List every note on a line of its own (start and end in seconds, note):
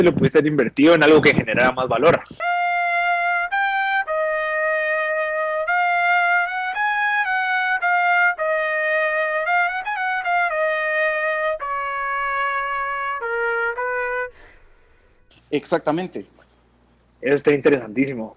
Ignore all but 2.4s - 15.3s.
2.40 3.48 F5
3.50 4.04 G5
4.06 5.66 D#5
5.66 6.46 F5
6.46 6.73 F#5
6.74 7.25 G#5
7.25 7.79 F#5
7.81 8.35 F5
8.38 9.46 D#5
9.46 9.69 F5
9.69 9.82 F#5
9.84 9.96 G#5
9.96 10.23 F#5
10.24 10.49 F5
10.49 11.57 D#5
11.60 13.21 C#5
13.21 13.75 A#4
13.76 14.30 B4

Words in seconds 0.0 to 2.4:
lo pudiste haber invertido en algo que generara más valor.